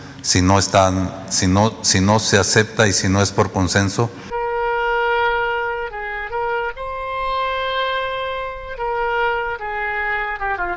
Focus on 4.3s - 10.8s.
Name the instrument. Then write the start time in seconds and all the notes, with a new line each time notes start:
oboe
4.30 A#4
5.90 G#4
6.30 A#4
6.75 C5
8.77 A#4
9.59 G#4
10.39 G4
10.57 F4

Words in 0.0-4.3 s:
si no están, si no, si no se acepta y si no es por consenso,